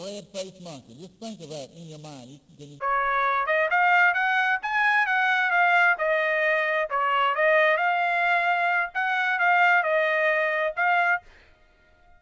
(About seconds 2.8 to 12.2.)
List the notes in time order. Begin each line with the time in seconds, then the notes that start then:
2.80 C#5
3.46 D#5
3.70 F5
4.13 F#5
4.62 G#5
5.06 F#5
5.50 F5
5.98 D#5
6.90 C#5
7.35 D#5
7.77 F5
8.94 F#5
9.39 F5
9.83 D#5
10.76 F5